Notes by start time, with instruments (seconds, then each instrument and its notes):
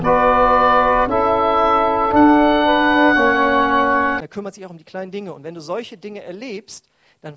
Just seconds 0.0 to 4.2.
0.00 tuba B3, trombone F#4, saxophone B4, oboe D5
1.07 tuba C#4, trombone E4, saxophone A4, oboe E5
2.10 trombone D4, tuba D4, oboe F#5
2.64 saxophone B4
3.13 tuba A#3, trombone C#4, saxophone C#5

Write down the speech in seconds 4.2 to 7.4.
er kümmert sich auch um die kleinen Dinge. Und wenn du solche Dinge erlebst, dann